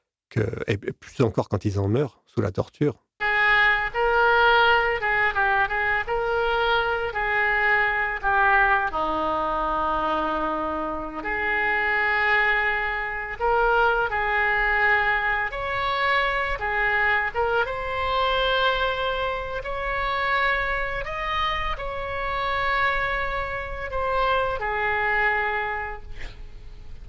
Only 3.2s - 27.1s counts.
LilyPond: \new Staff \with { instrumentName = "oboe" } { \time 4/4 \tempo 4 = 84 gis'4 ais'4. gis'8 g'8 gis'8 | ais'4. gis'4. g'4 | dis'2.~ dis'16 gis'8.~ | gis'2~ gis'16 ais'4 gis'8.~ |
gis'4~ gis'16 cis''4. gis'4 ais'16~ | ais'16 c''2~ c''8. cis''4~ | cis''4 dis''4 cis''2~ | cis''4 c''4 gis'2 | }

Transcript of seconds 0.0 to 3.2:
et plus encore quand ils en meurent sous la torture,